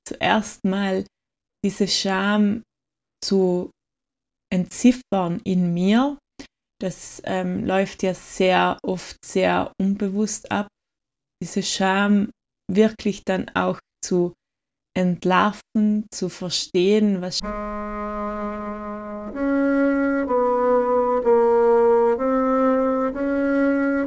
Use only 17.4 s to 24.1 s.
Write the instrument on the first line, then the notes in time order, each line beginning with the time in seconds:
bassoon
17.42 G#3
19.33 C#4
20.26 B3
21.24 A#3
22.17 C4
23.13 C#4